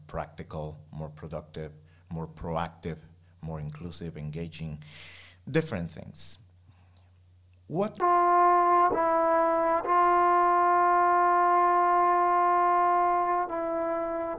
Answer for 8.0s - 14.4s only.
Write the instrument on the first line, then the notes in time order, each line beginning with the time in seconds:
trombone
8.00 F4
8.93 E4
9.84 F4
13.48 E4